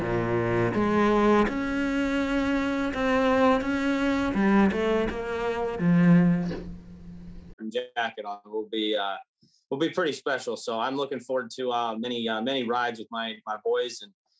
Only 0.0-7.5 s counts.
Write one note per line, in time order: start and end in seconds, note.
0.00 0.72 A#2
0.74 1.46 G#3
1.48 2.92 C#4
2.93 3.60 C4
3.60 4.33 C#4
4.34 4.70 G3
4.72 5.08 A3
5.10 5.78 A#3
5.78 6.50 F3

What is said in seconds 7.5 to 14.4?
jacket on, will be uh, will be pretty special. So I'm looking forward to uh, many uh, many rides with my my boys and